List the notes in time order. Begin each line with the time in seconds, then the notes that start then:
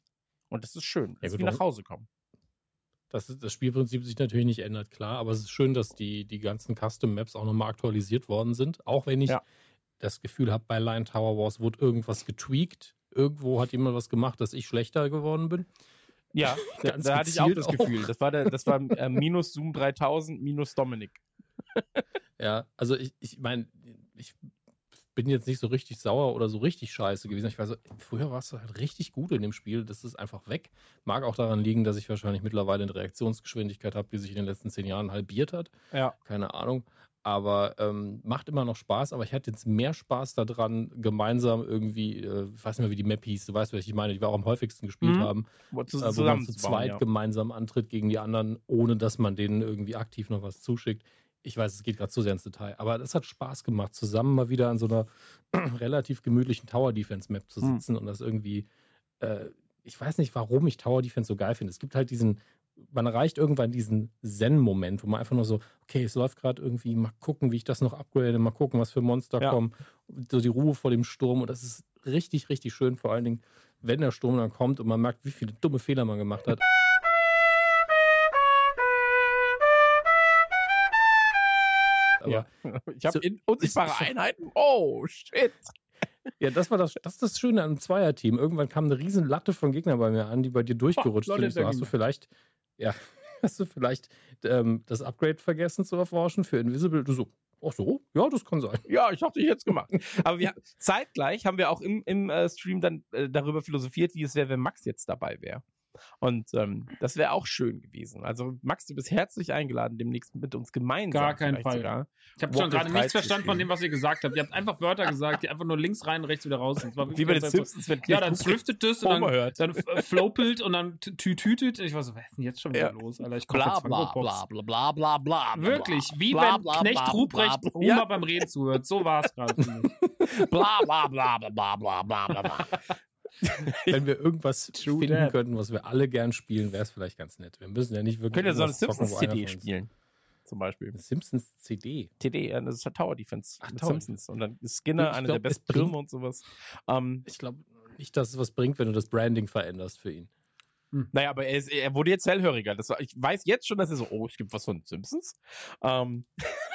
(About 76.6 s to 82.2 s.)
76.60 F#5
77.03 E5
77.88 D#5
78.32 C#5
78.77 B4
79.60 D5
80.04 E5
80.51 F#5
80.68 G5
80.92 A5
81.33 G5